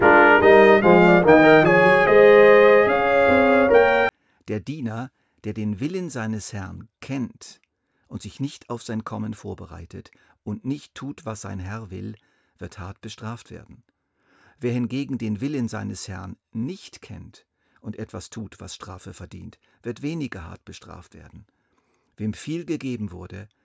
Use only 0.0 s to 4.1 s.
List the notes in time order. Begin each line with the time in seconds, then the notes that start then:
0.00 G#3 D4 F4 A#4
0.40 G3 D#4 A#4 D#5
0.81 F3 G#3 C5 F5
1.05 D5
1.23 D#3 A#3 D#5 G5
1.42 A#4
1.62 F3 G#4 C#5 G#5
1.83 F#3
2.05 G#3 C5 D#5
2.86 C#4 C#5 F5
3.28 C4
3.68 A#3 A#4 G5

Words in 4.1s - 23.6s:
Der Diener, der den Willen seines Herrn kennt und sich nicht auf sein Kommen vorbereitet und nicht tut, was sein Herr will, wird hart bestraft werden. Wer hingegen den Willen seines Herrn nicht kennt und etwas tut, was Strafe verdient, wird weniger hart bestraft werden. Wem viel gegeben wurde,